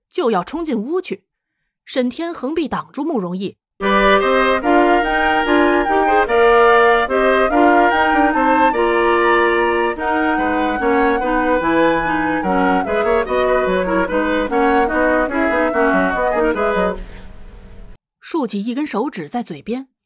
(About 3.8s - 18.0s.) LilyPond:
<<
  \new Staff \with { instrumentName = "flute" } { \time 4/4 \tempo 4 = 146 d''4 dis''4 f''4 g''4 | gis''4 g''4 f''2 | dis''4 f''4 g''4 a''4 | ais''2. fis''4~ |
fis''2. gis''4~ | gis''4 fis''4 e''4 dis''4 | cis''4 b'4 fis''4 dis''4 | e''2 dis''4 e''8 dis''8 | }
  \new Staff \with { instrumentName = "oboe" } { \time 4/4 b'4 c''4 ais'2~ | ais'4. c''8 d''2 | c''4 ais'2 c''4 | d''2. ais'4 |
b'4 cis''4 b'2~ | b'4 ais'4 b'8 cis''8 dis''8 b'8~ | b'8 ais'8 b'4 cis''4 fis'4 | gis'4 fis'4. gis'16 ais'16 b'4 | }
  \new Staff \with { instrumentName = "clarinet" } { \time 4/4 g'2 f'4 dis'4 | f'4 g'8 gis'8 ais'2 | g'4 f'4 dis'2 | f'2. dis'4~ |
dis'4 cis'4 dis'4 e'4 | dis'4 cis'4 gis'4 fis'4~ | fis'8 e'8 dis'4 cis'4 dis'4 | e'8 dis'8 cis'4 b8 dis'8 gis'4 | }
  \new Staff \with { instrumentName = "bassoon" } { \time 4/4 g4 c'4 d'4 dis'4 | d'4 dis'4 ais2 | c'4 d'4 dis'8 d'8 c'4 | ais2. dis'4 |
gis4 ais4 b4 e4~ | e4 fis4 gis8 ais8 b4 | fis4 gis4 ais4 b4 | cis'8 b8 ais8 fis8 b8 ais8 gis8 fis8 | }
>>